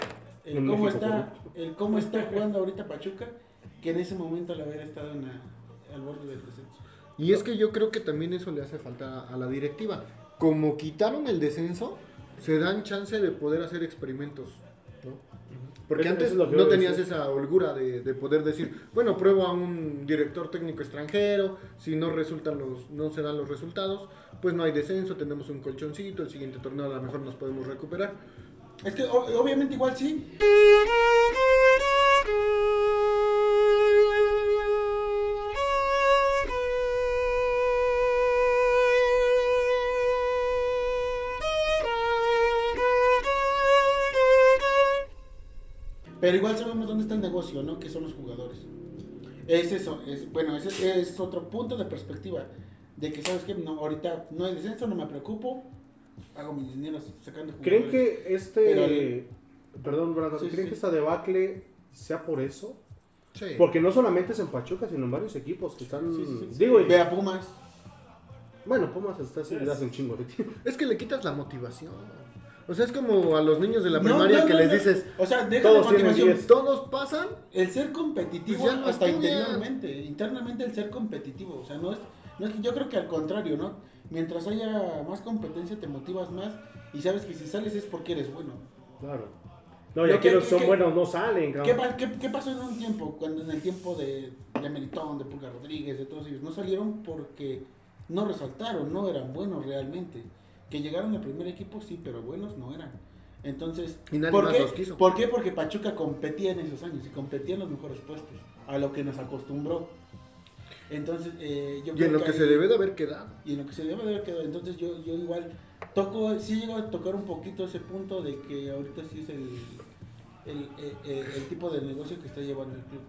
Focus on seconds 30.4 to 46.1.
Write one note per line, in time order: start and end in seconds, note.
30.40 30.86 G#4
30.86 31.32 A#4
31.34 31.79 C5
31.79 32.24 C#5
32.25 35.54 G#4
35.54 36.46 C#5
36.48 41.40 B4
41.40 41.83 D#5
41.83 42.75 A#4
42.76 43.22 B4
43.23 44.13 C#5
44.13 44.59 C5
44.60 45.05 C#5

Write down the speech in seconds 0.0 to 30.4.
el cómo está, el cómo está jugando ahorita Pachuca que en ese momento al haber estado en la- al borde del descenso. Y es que yo creo que también eso le hace falta a la directiva. Como quitaron el descenso, se dan chance de poder hacer experimentos. ¿no? Porque antes es que no tenías decir. esa holgura de, de poder decir, bueno, pruebo a un director técnico extranjero, si no resultan los, no se dan los resultados, pues no hay descenso, tenemos un colchoncito, el siguiente torneo a lo mejor nos podemos recuperar. Es que ob- obviamente igual sí,